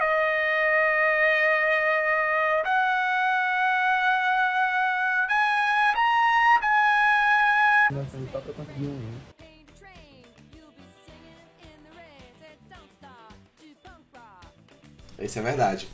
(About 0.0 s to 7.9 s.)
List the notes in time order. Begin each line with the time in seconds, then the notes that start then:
0.00 D#5
2.64 F#5
5.28 G#5
5.94 A#5
6.61 G#5